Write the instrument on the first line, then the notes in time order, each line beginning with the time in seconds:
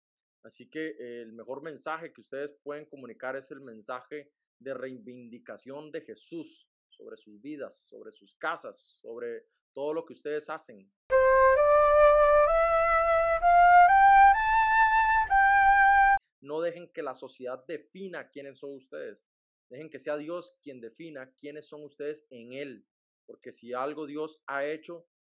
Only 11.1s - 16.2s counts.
flute
11.10 C5
11.56 D5
12.46 E5
13.41 F5
13.88 G5
14.33 A5
15.28 G5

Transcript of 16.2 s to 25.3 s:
No dejen que la sociedad defina quiénes son ustedes. Dejen que sea Dios quien defina quiénes son ustedes en Él, porque si algo Dios ha hecho